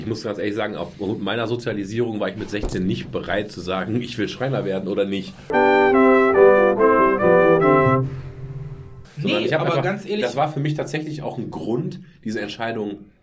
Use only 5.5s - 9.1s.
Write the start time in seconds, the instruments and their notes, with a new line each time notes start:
5.50 tuba B3, trombone D4, horn G4, trumpet G5
5.91 trombone C4, tuba C4, trumpet E5
6.33 tuba G3, trombone B3, trumpet D5
6.56 horn F4
6.76 tuba A3, trombone C4, horn E4, trumpet C5
6.98 tuba G3
7.18 tuba F3, trombone B3, horn G4, trumpet D5
7.40 tuba E3
7.60 tuba D3, trombone C4, trumpet E5
7.84 tuba C3